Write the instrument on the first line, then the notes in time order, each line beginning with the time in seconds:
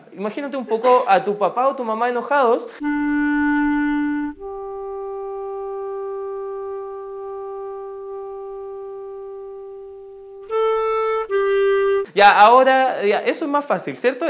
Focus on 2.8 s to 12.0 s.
clarinet
2.80 D4
4.32 G4
10.49 A4
11.29 G4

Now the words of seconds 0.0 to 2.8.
Imagínate un poco a tu papá o tu mamá enojados.